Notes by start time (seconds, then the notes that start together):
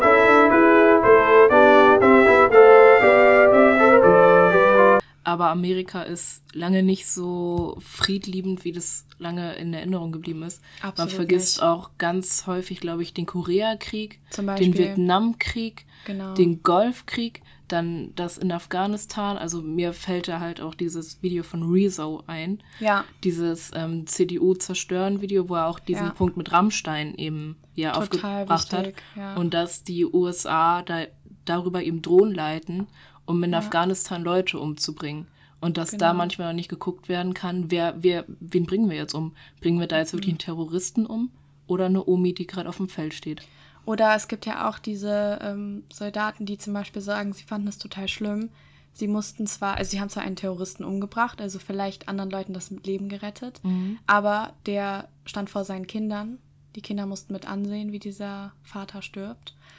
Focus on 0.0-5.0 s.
0.00 C#4 E4 A4 E5
0.25 D4
0.50 E4 G#4 B4
1.02 A3 A4 C5
1.49 B3 D4 G4 D5
2.00 C4 E5
2.25 B3 E4
2.49 A3 A4 C5 F5
3.00 B3 G4 D5
3.51 C4 E5
3.79 A4 C5
3.91 A#4
4.02 F3 A4 D5
4.50 G3 G4 B4
4.77 F4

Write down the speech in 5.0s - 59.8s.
Aber Amerika ist lange nicht so friedliebend, wie das lange in Erinnerung geblieben ist. Absolut Man vergisst nicht. auch ganz häufig, glaube ich, den Koreakrieg, den Vietnamkrieg, genau. den Golfkrieg, dann das in Afghanistan. Also mir fällt da halt auch dieses Video von Rezo ein. Ja. Dieses ähm, CDU-Zerstören-Video, wo er auch diesen ja. Punkt mit Rammstein eben ja aufgebracht wichtig, hat. Ja. Und dass die USA da darüber eben Drohnen leiten um in ja. Afghanistan Leute umzubringen. Und dass genau. da manchmal noch nicht geguckt werden kann, wer, wer, wen bringen wir jetzt um? Bringen wir da jetzt wirklich einen Terroristen um oder eine Omi, die gerade auf dem Feld steht? Oder es gibt ja auch diese ähm, Soldaten, die zum Beispiel sagen, sie fanden es total schlimm. Sie mussten zwar, also sie haben zwar einen Terroristen umgebracht, also vielleicht anderen Leuten das Leben gerettet, mhm. aber der stand vor seinen Kindern. Die Kinder mussten mit ansehen, wie dieser Vater stirbt.